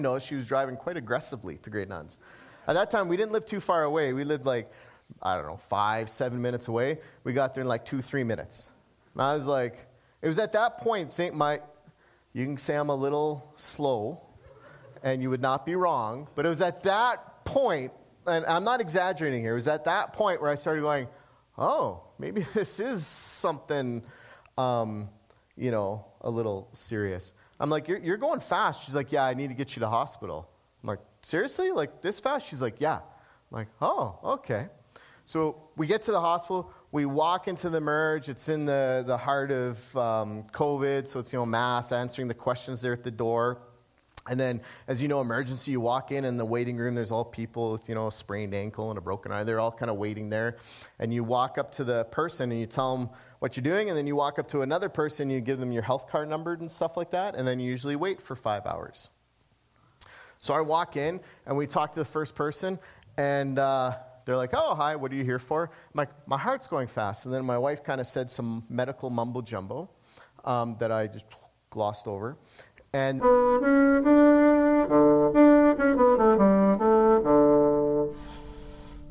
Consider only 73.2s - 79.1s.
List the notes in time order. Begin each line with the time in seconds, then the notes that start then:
73.20 B3
73.60 C#4
74.03 D4
74.88 D3
75.33 D4
75.78 C#4
75.96 B3
76.17 A3
76.37 G3
76.77 A3
77.23 D3